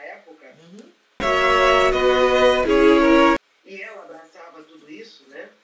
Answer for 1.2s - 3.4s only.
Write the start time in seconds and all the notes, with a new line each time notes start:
1.20 A#3 F#4 C#5 E5
1.91 B3 B4 D#5
2.64 C#4 E4 G#4 C#5
3.01 A#4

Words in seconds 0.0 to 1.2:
época. Uhum.